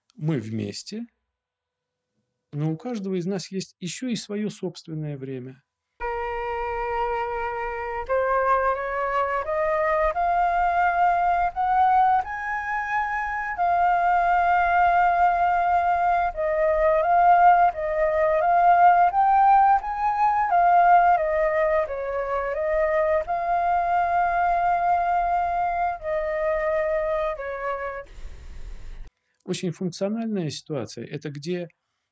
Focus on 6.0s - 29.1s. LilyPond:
\new Staff \with { instrumentName = "flute" } { \time 4/4 \tempo 4 = 87 ais'2. c''4 | cis''4 dis''4 f''2 | fis''4 gis''2 f''4~ | f''2. dis''4 |
f''4 dis''4 f''4 g''4 | gis''4 f''4 dis''4 cis''4 | dis''4 f''2.~ | f''4 dis''2 cis''4 | }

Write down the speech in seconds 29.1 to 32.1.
Очень функциональная ситуация– это где